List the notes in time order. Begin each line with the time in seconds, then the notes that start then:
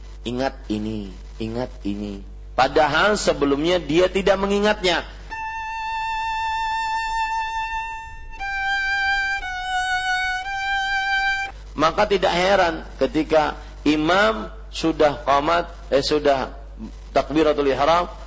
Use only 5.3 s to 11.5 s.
5.30 A5
8.38 G5
9.41 F#5
10.44 G5